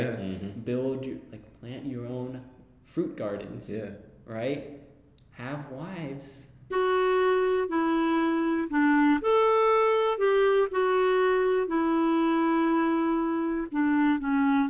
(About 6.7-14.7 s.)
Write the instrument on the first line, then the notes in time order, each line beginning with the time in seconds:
clarinet
6.70 F#4
7.68 E4
8.70 D4
9.21 A4
10.18 G4
10.70 F#4
11.67 E4
13.71 D4
14.19 C#4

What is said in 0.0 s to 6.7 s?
Yeah. Mm-hmm. Build your like plant your own fruit gardens. yeah right? Have wives